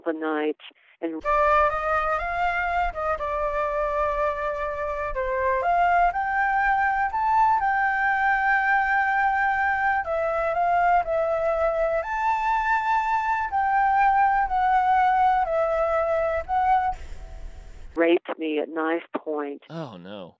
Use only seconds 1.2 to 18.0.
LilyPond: \new Staff \with { instrumentName = "flute" } { \time 4/4 \tempo 4 = 122 d''4 dis''4 f''4. dis''8 | d''1 | c''4 f''4 g''2 | a''4 g''2.~ |
g''2 e''4 f''4 | e''2 a''2~ | a''4 g''2 fis''4~ | fis''4 e''2 fis''4 | }